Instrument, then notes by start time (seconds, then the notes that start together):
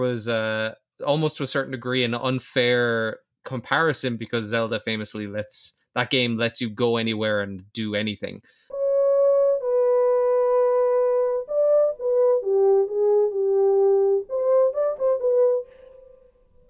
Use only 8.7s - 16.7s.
horn
8.70 C#5
9.60 B4
11.47 D5
11.99 B4
12.42 G4
12.87 G#4
13.30 G4
14.29 C5
14.73 D5
14.98 C5
15.19 B4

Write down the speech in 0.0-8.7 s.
was uh, almost to a certain degree an unfair comparison because Zelda famously lets that game lets you go anywhere and do anything,